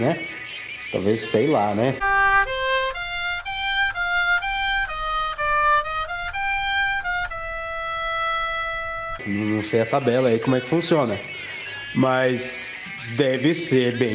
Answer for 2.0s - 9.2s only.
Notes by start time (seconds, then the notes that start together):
2.00 G4
2.46 C5
2.94 F5
3.45 G5
3.94 F5
4.41 G5
4.88 D#5
5.37 D5
5.83 D#5
6.07 F5
6.33 G5
7.03 F5
7.30 E5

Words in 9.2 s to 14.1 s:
Não sei a tabela aí como é que funciona. Mas deve ser bem